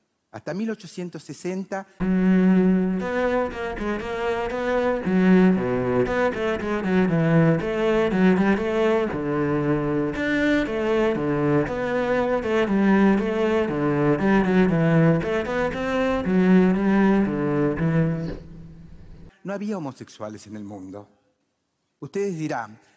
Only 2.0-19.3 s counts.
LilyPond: \new Staff \with { instrumentName = "cello" } { \time 4/4 \tempo 4 = 118 fis2 b4 ais8 gis8 | ais4 b4 fis4 b,4 | b8 a8 gis8 fis8 e4 a4 | fis8 g8 a4 d2 |
d'4 a4 d4 b4~ | b8 a8 g4 a4 d4 | g8 fis8 e4 a8 b8 c'4 | fis4 g4 d4 e4 | }